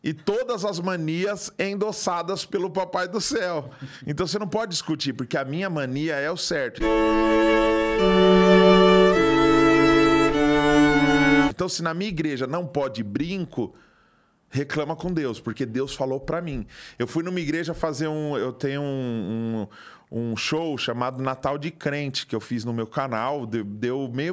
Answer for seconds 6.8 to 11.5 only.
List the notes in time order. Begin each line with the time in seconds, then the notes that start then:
6.80 A3 E4 A4 C#5
7.97 F#3 F#4 D5
9.13 C#3 E4 E5
10.32 D3 D4 F#5
10.91 C#4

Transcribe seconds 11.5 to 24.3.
Então, se na minha igreja não pode brinco, reclama com Deus, porque Deus falou pra mim. Eu fui numa igreja fazer um. Eu tenho um, um, um show chamado Natal de Crente, que eu fiz no meu canal, deu meio